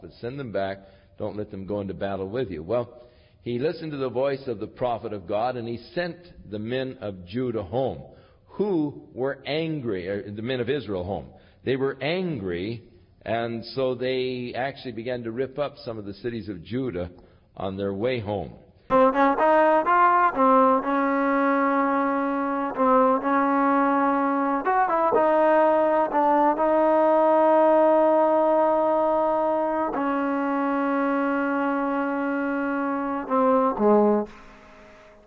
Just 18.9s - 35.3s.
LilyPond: \new Staff \with { instrumentName = "trombone" } { \time 4/4 \tempo 4 = 125 c'8 cis'8 dis'4 f'4 c'4 | cis'1 | c'4 cis'2. | fis'8 e'8 dis'2 d'4 |
dis'1~ | dis'2. cis'4~ | cis'1~ | cis'2 c'4 gis4 | }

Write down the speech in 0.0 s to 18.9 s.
but send them back. Don't let them go into battle with you. Well, he listened to the voice of the prophet of God and he sent the men of Judah home, who were angry, or the men of Israel home. They were angry and so they actually began to rip up some of the cities of Judah on their way home.